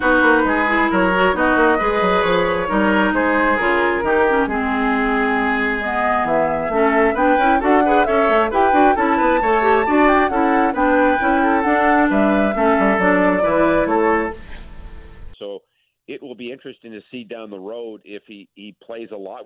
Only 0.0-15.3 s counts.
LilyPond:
<<
  \new Staff \with { instrumentName = "flute" } { \time 4/4 \tempo 4 = 134 b'2 cis''4 dis''4~ | dis''4 cis''2 c''4 | ais'2 gis'2~ | gis'4 dis''4 e''2 |
g''4 fis''4 e''4 g''4 | a''2~ a''8 g''8 fis''4 | g''2 fis''4 e''4~ | e''4 d''2 cis''4 | }
  \new Staff \with { instrumentName = "oboe" } { \time 4/4 fis'4 gis'4 ais'4 fis'4 | b'2 ais'4 gis'4~ | gis'4 g'4 gis'2~ | gis'2. a'4 |
b'4 a'8 b'8 cis''4 b'4 | a'8 b'8 cis''4 d''4 a'4 | b'4. a'4. b'4 | a'2 b'4 a'4 | }
  \new Staff \with { instrumentName = "clarinet" } { \time 4/4 dis'4. e'4 fis'8 dis'4 | gis'2 dis'2 | f'4 dis'8 cis'8 c'2~ | c'4 b2 cis'4 |
d'8 e'8 fis'8 gis'8 a'4 g'8 fis'8 | e'4 a'8 g'8 fis'4 e'4 | d'4 e'4 d'2 | cis'4 d'4 e'2 | }
  \new Staff \with { instrumentName = "bassoon" } { \time 4/4 b8 ais8 gis4 fis4 b8 ais8 | gis8 fis8 f4 g4 gis4 | cis4 dis4 gis2~ | gis2 e4 a4 |
b8 cis'8 d'4 cis'8 a8 e'8 d'8 | cis'8 b8 a4 d'4 cis'4 | b4 cis'4 d'4 g4 | a8 g8 fis4 e4 a4 | }
>>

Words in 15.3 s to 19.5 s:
So it will be interesting to see down the road if he he plays a lot